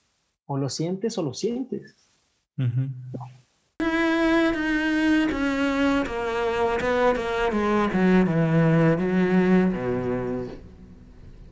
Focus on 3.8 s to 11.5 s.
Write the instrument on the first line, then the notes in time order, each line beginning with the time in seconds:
cello
3.80 E4
4.54 D#4
5.31 C#4
6.06 A#3
6.80 B3
7.15 A#3
7.52 G#3
7.93 F#3
8.26 E3
8.98 F#3
9.73 B2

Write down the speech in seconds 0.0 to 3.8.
o lo sientes o lo sientes.